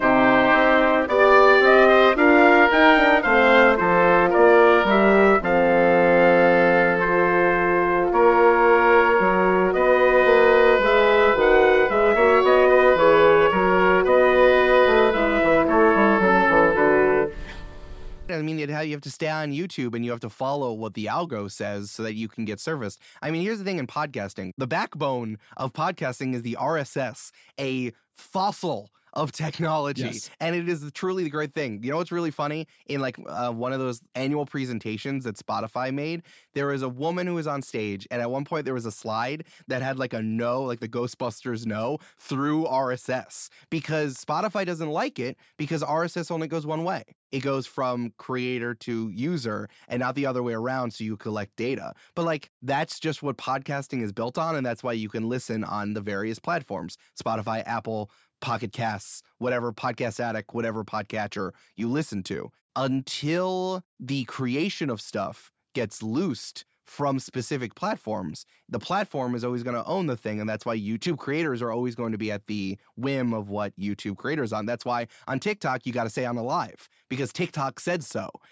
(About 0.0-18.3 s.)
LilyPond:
<<
  \new Staff \with { instrumentName = "trumpet" } { \time 4/4 \tempo 4 = 111 c''2 d''4 dis''4 | f''4 g''4 f''4 c''4 | d''4 e''4 f''2~ | f''4 c''2 cis''4~ |
cis''2 dis''2 | e''4 fis''4 e''4 dis''4 | cis''2 dis''2 | e''4 cis''4 a'4 b'4 | }
  \new Staff \with { instrumentName = "oboe" } { \time 4/4 g'2 d''4. c''8 | ais'2 c''4 a'4 | ais'2 a'2~ | a'2. ais'4~ |
ais'2 b'2~ | b'2~ b'8 cis''4 b'8~ | b'4 ais'4 b'2~ | b'4 a'2. | }
  \new Staff \with { instrumentName = "horn" } { \time 4/4 dis'2 g'2 | f'4 dis'8 d'8 c'4 f'4~ | f'4 g'4 c'2~ | c'4 f'2.~ |
f'4 fis'2. | gis'4 fis'4 gis'8 fis'4. | gis'4 fis'2. | e'2 cis'4 fis'4 | }
  \new Staff \with { instrumentName = "bassoon" } { \time 4/4 c4 c'4 b4 c'4 | d'4 dis'4 a4 f4 | ais4 g4 f2~ | f2. ais4~ |
ais4 fis4 b4 ais4 | gis4 dis4 gis8 ais8 b4 | e4 fis4 b4. a8 | gis8 e8 a8 g8 fis8 e8 d4 | }
>>